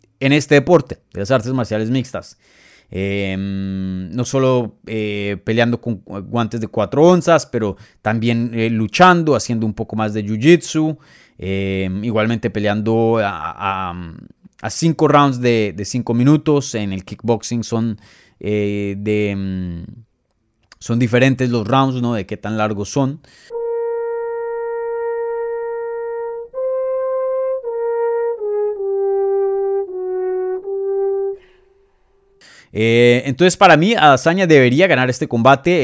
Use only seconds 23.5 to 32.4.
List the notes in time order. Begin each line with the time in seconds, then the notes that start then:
23.50 A#4
26.53 C5
27.63 A#4
28.38 G#4
28.75 G4
29.87 F#4
30.62 G4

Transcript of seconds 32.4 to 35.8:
Eh, entonces para mí Adazaña debería ganar este combate.